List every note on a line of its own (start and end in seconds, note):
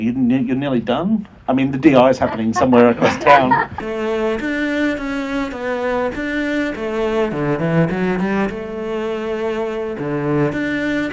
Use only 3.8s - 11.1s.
3.80 4.39 A3
4.40 4.97 D4
4.97 5.51 C#4
5.51 6.10 B3
6.15 6.74 D4
6.75 7.32 A3
7.32 7.59 D3
7.59 7.88 E3
7.90 8.19 F#3
8.19 8.49 G3
8.49 9.96 A3
9.98 10.52 D3
10.52 11.11 D4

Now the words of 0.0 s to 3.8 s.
You you're nearly done. I mean, the DI is happening somewhere across town,